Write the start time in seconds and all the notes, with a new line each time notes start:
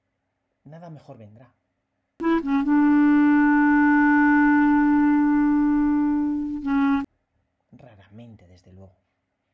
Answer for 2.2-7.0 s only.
2.20 E4
2.42 C#4
2.62 D4
6.62 C#4